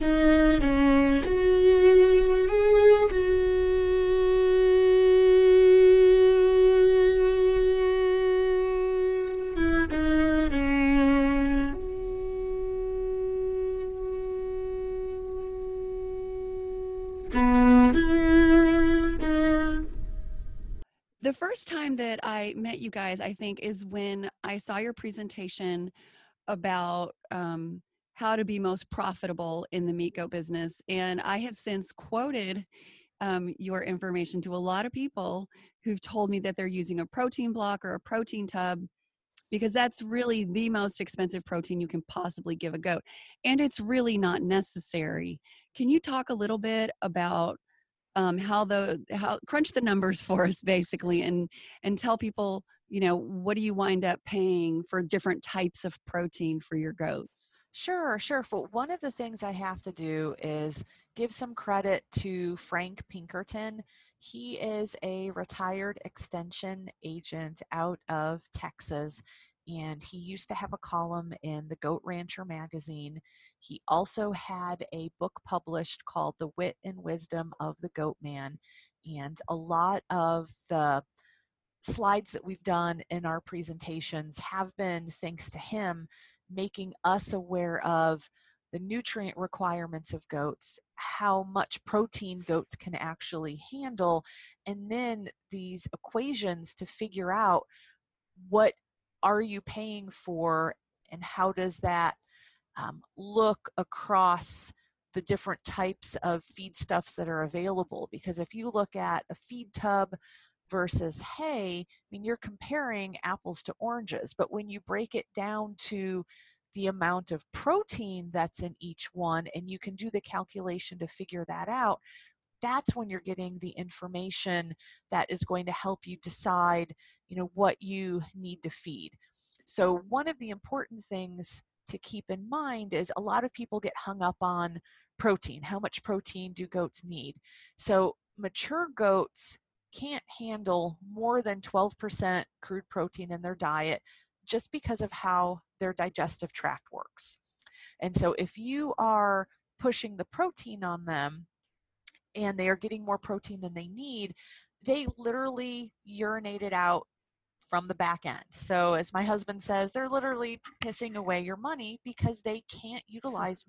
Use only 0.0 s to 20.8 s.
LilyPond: \new Staff \with { instrumentName = "viola" } { \time 4/4 \tempo 4 = 97 dis'4 cis'4 fis'2 | gis'4 fis'2.~ | fis'1~ | fis'2.~ fis'8 e'8 |
dis'4 cis'2 fis'4~ | fis'1~ | fis'1 | b4 e'2 dis'4 | }